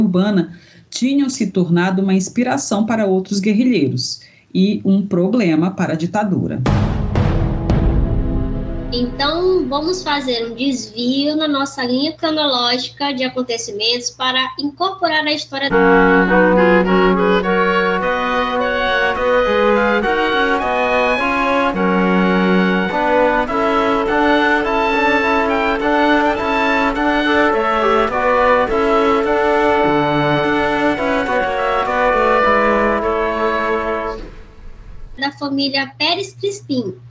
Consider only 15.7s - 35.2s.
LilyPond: <<
  \new Staff \with { instrumentName = "oboe" } { \time 4/4 \tempo 4 = 104 fis'4. gis'8 ais'8 b'8 cis''4 | dis''4 fis''4 dis''4 f''8 fis''8~ | fis''8 gis''2 fis''4.~ | fis''4. e''4 fis''4 a''8~ |
a''4 g''8 fis''8. g''16 a''4 fis''8~ | fis''8 e''4 d''4 e''4 fis''8~ | fis''2.~ fis''8 e''8 | d''2 cis''2 | }
  \new Staff \with { instrumentName = "clarinet" } { \time 4/4 cis'4 dis'8 f'8 fis'8 gis'8 ais'4 | b'4 cis''4 b'4. ais'8~ | ais'8 dis''4 cis''4 ais'4.~ | ais'8 b'4 a'2~ a'8~ |
a'1 | d''8 cis''4 b'4 a'4.~ | a'2~ a'8 b'8 cis''4 | b'2 a'2 | }
  \new Staff \with { instrumentName = "trombone" } { \time 4/4 ais4 b4 cis'4 fis'4~ | fis'2~ fis'8 gis'4 fis'8~ | fis'4. f'4 cis'4.~ | cis'8 d'4 e'4 d'4 e'8 |
d'8 e'4 d'4 e'4 d'8 | a'4 g'8 fis'4 e'4 d'8~ | d'2~ d'8 e'8 fis'4~ | fis'4 e'2. | }
  \new Staff \with { instrumentName = "cello" } { \time 4/4 fis1 | b4. ais8 b8 gis4 dis'8 | cis'8 b4 cis'4 fis4.~ | fis8 b4 cis'4 d'4 cis'8~ |
cis'4. d'4 cis'4 d'8~ | d'8 a4 b4 cis'4 d'8~ | d'8 d4 d'4 cis'8 b16 ais8. | b8 a8 gis4 a2 | }
>>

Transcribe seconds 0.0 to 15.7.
urbana tinham se tornado uma inspiração para outros guerrilheiros e um problema para a ditadura. Então, vamos fazer um desvio na nossa linha cronológica de acontecimentos para incorporar a história